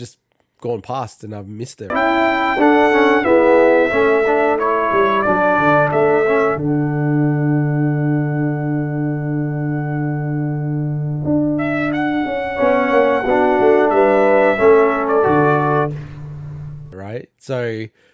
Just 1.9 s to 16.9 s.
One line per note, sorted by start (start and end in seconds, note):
1.90 2.56 C#4
1.90 2.57 E4
1.90 2.61 G5
2.56 3.23 D4
2.56 2.91 D4
2.56 3.24 A4
2.56 3.24 F#5
2.91 3.23 C#4
3.23 3.89 B3
3.23 3.91 E4
3.23 3.90 G#4
3.23 4.57 E5
3.90 4.91 A3
3.90 4.23 C#4
3.90 12.54 A4
4.26 4.58 D4
4.58 5.25 E4
4.58 5.22 C#5
4.92 5.25 G3
5.22 5.57 F#3
5.22 6.25 D4
5.22 5.88 D5
5.57 5.91 D3
5.91 6.56 A3
5.91 6.58 E5
6.26 6.57 C#4
6.56 11.22 D3
6.56 12.56 D4
6.56 11.58 F#5
11.24 12.24 D4
11.58 11.91 E5
11.92 13.90 F#5
12.25 12.58 C#4
12.54 12.90 B3
12.54 13.23 C#4
12.54 13.21 C#5
12.90 13.23 A#3
13.23 13.58 B3
13.23 14.57 D4
13.23 13.90 F#4
13.59 13.91 A3
13.90 14.57 G3
13.90 14.58 B4
13.90 15.06 E5
14.57 15.25 A3
14.57 15.22 C#4
14.57 15.92 A4
15.07 15.90 D5
15.22 15.92 D3
15.22 15.89 F#4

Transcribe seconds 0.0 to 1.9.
just gone past and I've missed it.